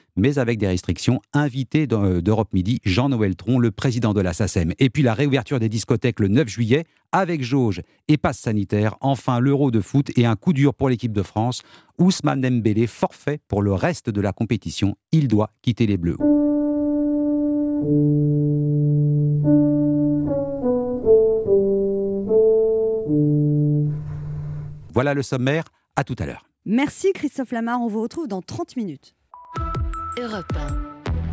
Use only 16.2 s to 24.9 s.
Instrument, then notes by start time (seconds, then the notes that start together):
tuba
16.20 D4
17.81 D3
19.43 D4
20.27 C#4
20.61 B3
21.04 A3
21.45 G3
22.27 A3
23.06 D3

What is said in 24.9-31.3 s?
Voilà le sommaire. À tout à l'heure. Merci Christophe Lamar, on vous retrouve dans 30 minutes. Europe 1.